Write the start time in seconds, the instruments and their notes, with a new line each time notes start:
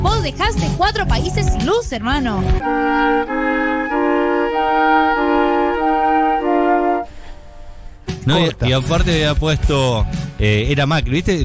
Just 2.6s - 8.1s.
2.60 bassoon A#3, clarinet D4, oboe A#4, flute G5
3.25 bassoon C4, clarinet D#4, oboe G#4, flute G#5
3.89 bassoon D4, clarinet F4, oboe A#4
4.50 bassoon D#4, clarinet D#4, flute G5
5.13 bassoon D4, clarinet F4, flute G#5
5.74 bassoon D#4, clarinet D#4, flute G5
6.39 bassoon D4, clarinet F4, flute F5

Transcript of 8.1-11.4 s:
No, y, y aparte había puesto, eh, era Macri, ¿viste?